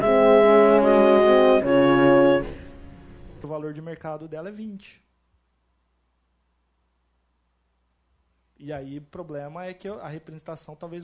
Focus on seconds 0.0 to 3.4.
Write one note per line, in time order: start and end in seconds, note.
0.00 1.61 G#3
0.00 0.42 C4
0.00 0.82 G#4
0.00 0.80 E5
0.42 1.22 C#4
0.82 1.62 F#4
0.82 1.63 D#5
1.22 1.61 C4
1.61 2.42 C#3
1.61 2.41 C#4
1.61 2.44 F4
1.61 2.43 C#5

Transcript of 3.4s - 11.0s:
o valor de mercado dela é 20. E aí o problema é que a representação talvez